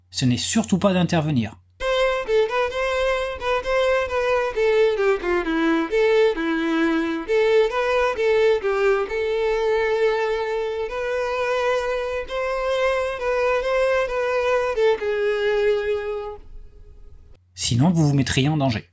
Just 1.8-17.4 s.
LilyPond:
\new Staff \with { instrumentName = "violin" } { \time 4/4 \tempo 4 = 132 c''4 a'8 b'8 c''4. b'8 | c''4 b'4 a'4 g'8 f'8 | e'4 a'4 e'2 | a'4 b'4 a'4 g'4 |
a'1 | b'2. c''4~ | c''4 b'4 c''4 b'4~ | b'8 a'8 gis'2. | }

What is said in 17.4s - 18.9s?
Sinon, vous vous mettriez en danger.